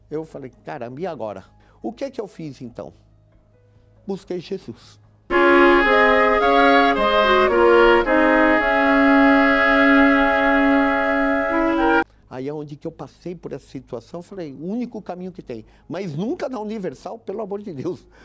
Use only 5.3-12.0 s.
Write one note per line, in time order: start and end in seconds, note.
5.30 5.84 C#4
5.30 5.83 F4
5.30 6.41 G#4
5.30 5.84 C#5
5.84 6.39 C4
5.84 7.22 G#4
5.84 6.40 D#5
6.40 6.95 C#4
6.40 6.95 C#5
6.40 6.95 F5
6.95 7.48 G#3
6.95 7.50 C5
6.95 7.48 D#5
7.23 7.51 F#4
7.48 8.03 A#3
7.48 8.05 F4
7.48 8.05 A#4
7.48 8.03 C#5
8.04 8.58 C4
8.04 8.60 D#4
8.04 11.76 G#4
8.04 8.60 D#5
8.58 12.02 C#4
8.58 11.49 C#4
8.58 11.76 E5
11.49 12.02 E4
11.76 12.02 A#4
11.76 12.02 G5